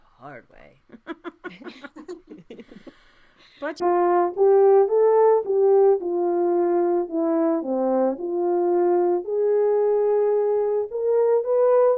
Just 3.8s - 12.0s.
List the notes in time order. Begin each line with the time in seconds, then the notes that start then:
3.80 F4
4.36 G4
4.88 A4
5.45 G4
6.00 F4
7.09 E4
7.62 C4
8.18 F4
9.24 G#4
10.90 A#4
11.43 B4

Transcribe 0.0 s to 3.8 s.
hard way. But